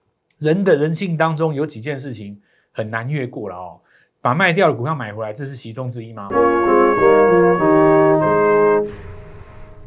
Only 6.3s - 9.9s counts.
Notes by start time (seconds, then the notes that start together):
6.30 A#3 C#4 F4 C#5
6.65 G#3 C4
6.95 G3 A#3 D#4
7.27 F3 F4
7.57 D#3 D#4 G4
8.20 G#3 G#4 C5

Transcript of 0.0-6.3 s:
人的人性当中有几件事情很难越过了哦。把卖掉的股票买回来，这是其中之一嘛？